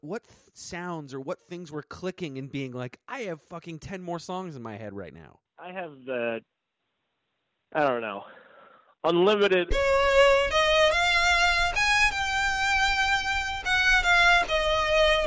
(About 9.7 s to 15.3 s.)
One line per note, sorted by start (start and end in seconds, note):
9.72 10.51 C#5
10.51 10.91 D#5
10.91 11.73 F5
11.75 12.11 G#5
12.11 13.63 G5
13.65 14.03 F#5
14.03 14.43 F5
14.48 15.26 D#5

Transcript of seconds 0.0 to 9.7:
what th- sounds or what things were clicking and being like, I have fucking 10 more songs in my head right now. I have the I don't know unlimited